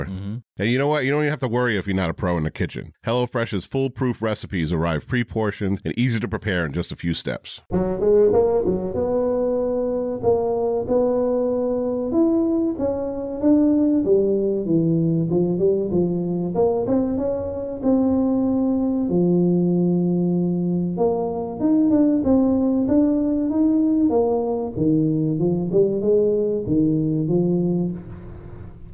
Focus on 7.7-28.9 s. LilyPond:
\new Staff \with { instrumentName = "tuba" } { \time 4/4 \tempo 4 = 95 fis8 gis8 ais8 fis8 b2 | ais4 b2 e'4 | cis'4 d'4 g4 e4 | f8 g8 f4 ais8 c'8 cis'4 |
c'2 f2~ | f4 ais4 dis'8 d'8 c'4 | d'4 dis'4 ais4 dis4 | f8 g8 gis4 dis4 f4 | }